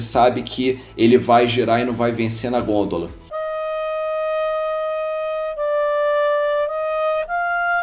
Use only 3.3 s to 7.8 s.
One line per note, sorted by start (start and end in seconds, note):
3.30 5.56 D#5
5.56 6.67 D5
6.67 7.24 D#5
7.27 7.83 F5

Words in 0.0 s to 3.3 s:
sabe que ele vai girar e não vai vencer na gôndola.